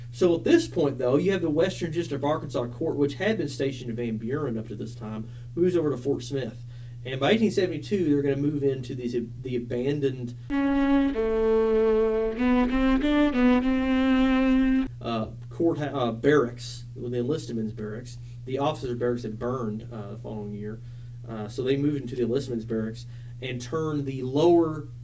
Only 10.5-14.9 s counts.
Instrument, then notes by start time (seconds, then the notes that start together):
viola
10.50 C#4
11.14 A3
12.38 B3
12.70 C4
13.01 D4
13.33 B3
13.61 C4